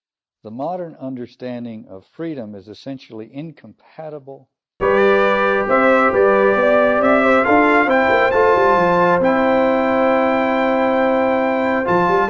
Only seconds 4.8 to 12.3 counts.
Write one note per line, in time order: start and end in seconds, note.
4.80 5.65 G3
4.80 7.44 G4
4.80 5.68 B4
4.80 5.67 D5
5.68 6.12 C4
5.68 6.12 C5
5.68 6.13 E5
6.12 6.55 G3
6.12 6.56 B4
6.12 7.02 D5
6.55 6.99 B3
6.55 7.24 D5
6.99 7.43 C4
6.99 7.45 E5
7.24 7.45 C5
7.44 7.86 D4
7.44 7.88 F4
7.44 7.86 A4
7.44 7.89 F5
7.86 8.08 C4
7.86 8.32 E4
7.86 12.27 C5
7.86 8.31 G5
8.09 8.31 A#3
8.31 8.54 A3
8.31 9.20 F4
8.31 9.19 A5
8.55 8.76 G3
8.76 9.19 F3
9.19 11.84 C4
9.19 11.84 E4
9.19 11.87 G5
11.84 12.08 F3
11.84 12.29 F4
11.84 12.29 A5
12.08 12.29 G3